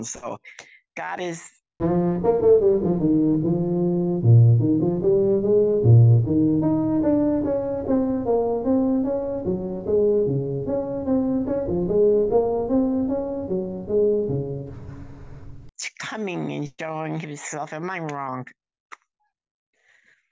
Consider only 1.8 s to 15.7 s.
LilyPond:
\new Staff \with { instrumentName = "tuba" } { \time 4/4 \tempo 4 = 149 f4 ais8 a8 g8 f8 dis4 | f2 ais,4 dis8 f8 | g4 gis4 ais,4 dis4 | dis'4 d'4 cis'4 c'4 |
ais4 c'4 cis'4 fis4 | gis4 cis4 cis'4 c'4 | cis'8 f8 gis4 ais4 c'4 | cis'4 fis4 gis4 cis4 | }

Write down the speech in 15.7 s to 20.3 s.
coming and showing Himself. Am I wrong?